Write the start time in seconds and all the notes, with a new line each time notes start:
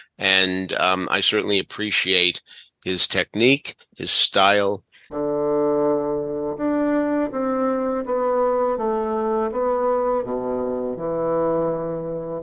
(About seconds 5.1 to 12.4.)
5.10 D3
6.57 D4
7.31 C4
8.05 B3
8.77 A3
9.51 B3
10.24 B2
10.96 E3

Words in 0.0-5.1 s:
and um, I certainly appreciate his technique, his style,